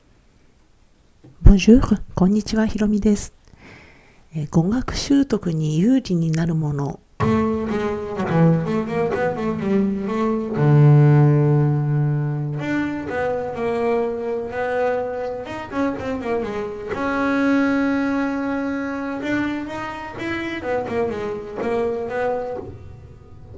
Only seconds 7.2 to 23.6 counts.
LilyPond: \new Staff \with { instrumentName = "double bass" } { \time 4/4 \tempo 4 = 125 a4 gis4 fis16 e8. a8 ais8 | b8 a8 g4 a4 d4~ | d2.~ d16 d'8.~ | d'16 b4 ais2 b8.~ |
b4~ b16 dis'8 cis'8 c'8 ais8 gis8.~ | gis16 cis'2.~ cis'8.~ | cis'4 d'4 dis'4 e'4 | b8 ais8 gis4 ais4 b4 | }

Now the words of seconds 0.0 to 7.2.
う。Bonjour こんにちは、ひろみです。え語学習得に有利になるもの